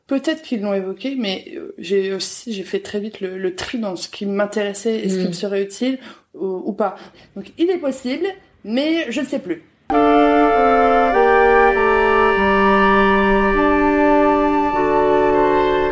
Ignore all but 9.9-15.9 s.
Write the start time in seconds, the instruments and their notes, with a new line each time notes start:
9.90 bassoon D4, clarinet A4, oboe D5, flute F5
10.55 bassoon C4
11.11 bassoon A#3, clarinet G4, flute G5
11.73 bassoon A3, flute A#5
12.36 bassoon G3
13.52 bassoon D4, flute A5
14.72 bassoon D3, clarinet F#4
15.32 oboe C5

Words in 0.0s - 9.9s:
Peut-être qu'ils l'ont évoqué, mais euh, j'ai aussi, j'ai fait très vite le, tri dans ce qui m'intéressait et ce qui mm. me serait utile ou, pas. Donc il est possible, mais je ne sais plus.